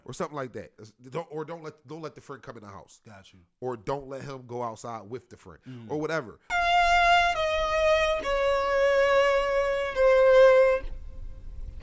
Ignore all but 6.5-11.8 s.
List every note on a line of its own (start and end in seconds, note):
6.50 7.35 F5
7.35 8.20 D#5
8.23 9.94 C#5
9.95 10.81 C5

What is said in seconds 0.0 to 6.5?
Or something like that. Don't or don't let don't let the friend come in the house, Got you. or don't let him go outside with the friend, mm. or whatever.